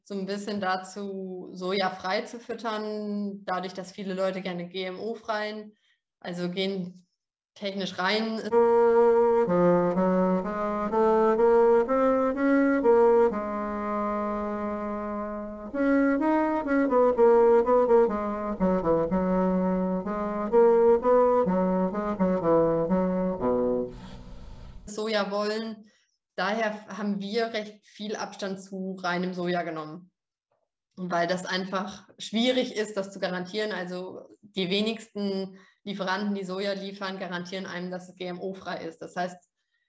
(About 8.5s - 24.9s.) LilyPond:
\new Staff \with { instrumentName = "bassoon" } { \time 4/4 \tempo 4 = 125 ais2 f4 fis4 | gis4 a4 ais4 c'4 | cis'4 ais4 gis2~ | gis2. cis'4 |
dis'4 cis'8 b8 ais4 b8 ais8 | gis4 fis8 e8 fis2 | gis4 ais4 b4 fis4 | gis8 fis8 e4 fis4 b,4 | }